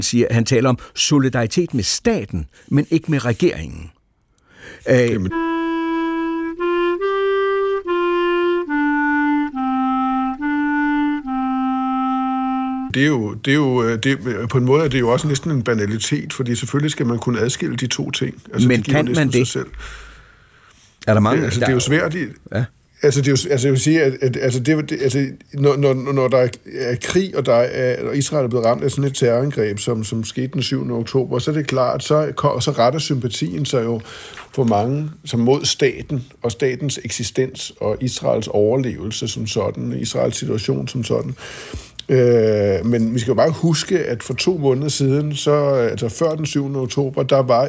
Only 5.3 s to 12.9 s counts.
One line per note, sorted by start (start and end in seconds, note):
5.30 6.56 E4
6.57 6.97 F4
6.97 7.82 G4
7.84 8.65 F4
8.65 9.50 D4
9.51 10.36 C4
10.37 11.22 D4
11.22 12.90 C4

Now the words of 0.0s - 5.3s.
siger, han taler om solidaritet med staten, men ikke med regeringen. Øh, Jamen